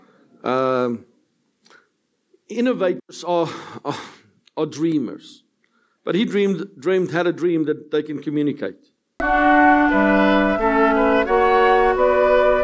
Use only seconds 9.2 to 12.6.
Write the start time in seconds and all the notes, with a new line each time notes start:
9.20 D4 F#4 F#5
9.90 G3 B4 E5
10.57 A3 C#4 A4
10.95 B4
11.25 A#3 F#4 C#5 F#5
11.95 B3 B4 D5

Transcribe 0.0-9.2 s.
Um, innovators are, are are dreamers. But he dreamed, dreamed, had a dream that they can communicate.